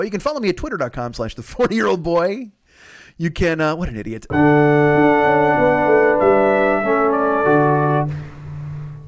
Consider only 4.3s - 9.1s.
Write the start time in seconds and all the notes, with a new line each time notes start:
4.30 D3 D4 A4 F#5
4.94 D4
5.24 C#4
5.57 B3 B4
5.86 A3
6.19 G3 E5
6.81 A3 C#4 A4
7.12 D5
7.44 D3 F#4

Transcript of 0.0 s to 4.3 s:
You can follow me at Twitter.com slash the 40 year old boy. You can, uh, what an idiot.